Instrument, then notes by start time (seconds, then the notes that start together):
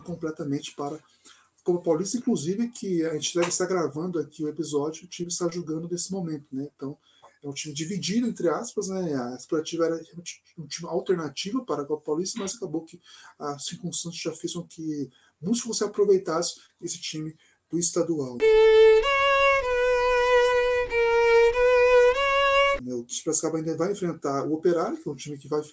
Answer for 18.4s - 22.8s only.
violin
18.40 A4
19.02 C#5
19.61 B4
20.90 A#4
21.53 B4
22.14 C#5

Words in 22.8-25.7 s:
né? O Piracicaba ainda vai enfrentar o Operário, que é um time que vai